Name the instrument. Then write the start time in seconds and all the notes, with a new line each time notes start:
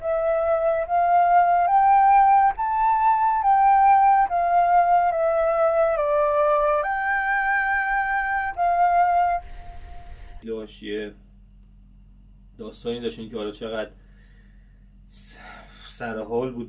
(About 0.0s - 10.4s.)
flute
0.00 E5
0.86 F5
1.67 G5
2.57 A5
3.42 G5
4.29 F5
5.12 E5
5.96 D5
6.83 G5
8.55 F5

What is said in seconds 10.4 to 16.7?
داشت یه داستانی داشت که حالا چقدر سرحال بود